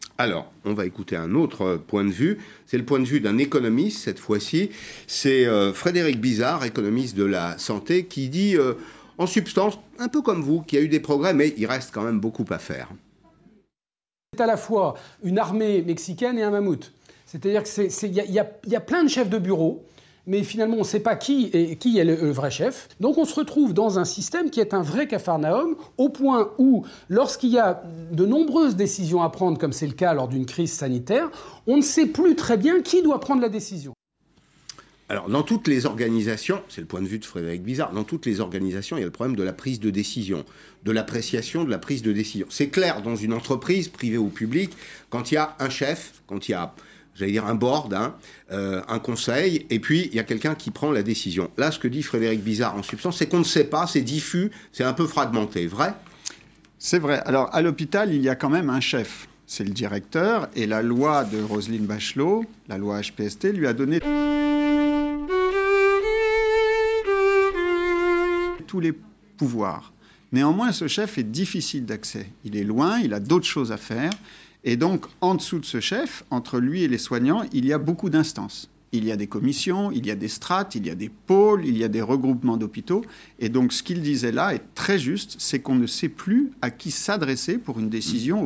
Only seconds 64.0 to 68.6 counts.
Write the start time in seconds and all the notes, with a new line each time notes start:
64.02 D4
65.28 F#4
65.51 G4
66.02 A4
67.04 G4
67.54 F4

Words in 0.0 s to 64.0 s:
Alors, on va écouter un autre point de vue. C'est le point de vue d'un économiste cette fois-ci. C'est euh, Frédéric Bizarre, économiste de la santé, qui dit, euh, en substance, un peu comme vous, qu'il y a eu des progrès, mais il reste quand même beaucoup à faire. C'est à la fois une armée mexicaine et un mammouth. C'est-à-dire qu'il y, y, a plein de chefs de bureau, mais finalement on ne sait pas qui est, le, vrai chef. Donc on se retrouve dans un système qui est un vrai cafarnaum, au point où, lorsqu'il y a de nombreuses décisions à prendre, comme c'est le cas lors d'une crise sanitaire, on ne sait plus très bien qui doit prendre la décision. Alors, dans toutes les organisations, c'est le point de vue de Frédéric Bizarre, dans toutes les organisations, il y a le problème de la prise de décision, de l'appréciation de la prise de décision. C'est clair dans une entreprise, privée ou publique, quand il y a un chef, quand il y a j'allais dire un board, hein, euh, un conseil, et puis il y a quelqu'un qui prend la décision. Là, ce que dit Frédéric Bizarre en substance, c'est qu'on ne sait pas, c'est diffus, c'est un peu fragmenté. Vrai? C'est vrai. Alors, à l'hôpital, il y a quand même un chef. C'est le directeur, et la loi de Roselyne Bachelot, la loi HPST, lui a donné